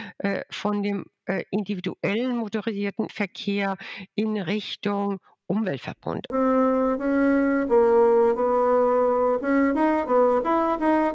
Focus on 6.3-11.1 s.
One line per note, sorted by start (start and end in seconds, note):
6.30 6.98 C4
6.98 7.67 C#4
7.68 8.35 A#3
8.35 9.38 B3
9.41 9.74 C#4
9.74 10.06 D#4
10.06 10.40 B3
10.43 10.78 E4
10.79 11.14 D#4